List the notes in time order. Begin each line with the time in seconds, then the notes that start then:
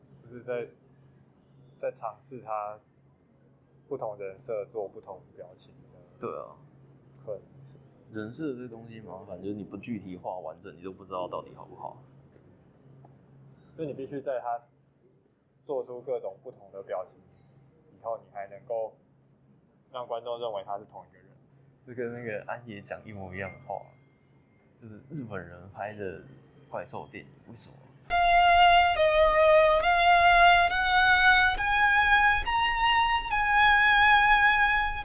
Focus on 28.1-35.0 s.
28.10 F5
28.96 D#5
29.82 F5
30.70 F#5
31.57 G#5
32.45 A#5
33.30 G#5